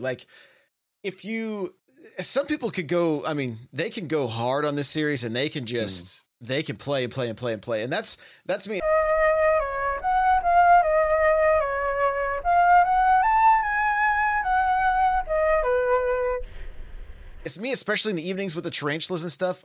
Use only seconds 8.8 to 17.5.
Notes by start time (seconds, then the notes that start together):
8.80 D#5
9.59 C#5
10.01 F#5
10.42 F5
10.82 D#5
11.60 C#5
12.44 F5
12.84 F#5
13.22 A5
13.62 G#5
14.42 F#5
15.26 D#5
15.62 B4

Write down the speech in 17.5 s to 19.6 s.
It's me especially in the evenings with the tarantulas and stuff.